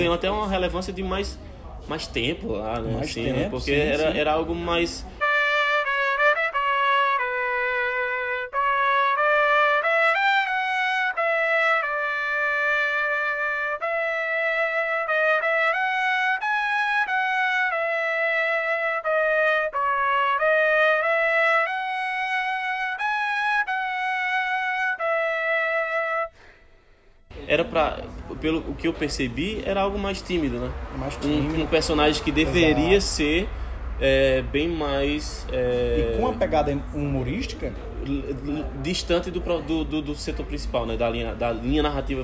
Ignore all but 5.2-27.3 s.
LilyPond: \new Staff \with { instrumentName = "trumpet" } { \time 4/4 \tempo 4 = 91 d''4 cis''8 d''16 e''16 cis''4 b'4~ | b'4 cis''4 d''4 e''8 g''8 | fis''4 e''4 d''2~ | d''4 e''2 dis''8 e''8 |
fis''4 gis''4 fis''4 e''4~ | e''4 dis''4 cis''4 dis''4 | e''4 fis''2 gis''4 | fis''2 e''2 | }